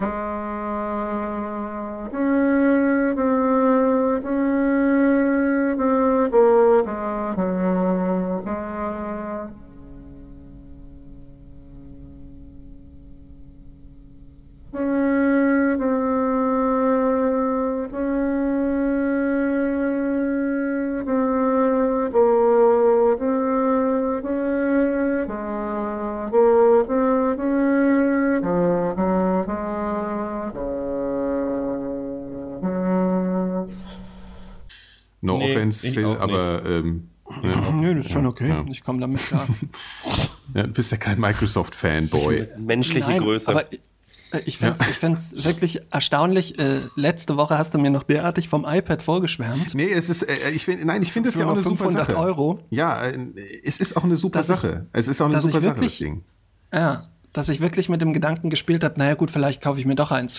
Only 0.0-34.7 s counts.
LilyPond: \new Staff \with { instrumentName = "bassoon" } { \time 4/4 \tempo 4 = 57 gis2 cis'4 c'4 | cis'4. c'8 ais8 gis8 fis4 | gis4 cis2.~ | cis2 cis'4 c'4~ |
c'4 cis'2. | c'4 ais4 c'4 cis'4 | gis4 ais8 c'8 cis'4 f8 fis8 | gis4 cis2 fis4 | }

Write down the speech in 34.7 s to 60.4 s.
no nee, offense, Phil, aber ähm, ja. Nö, das ist schon okay. Ja. Ich komme damit klar. ja, du bist ja kein Microsoft-Fanboy. Menschliche Nein, Größe. Aber ich finde es ja. wirklich erstaunlich. Äh, letzte Woche hast du mir noch derartig vom iPad vorgeschwärmt. Nee, es ist, äh, ich finde, nein, ich finde es ja auch eine super Sache. Euro. Ja, äh, es ist auch eine super Sache. Ich, es ist auch eine super wirklich, Sache, das Ding. Ja, dass ich wirklich mit dem Gedanken gespielt habe, naja gut, vielleicht kaufe ich mir doch eins.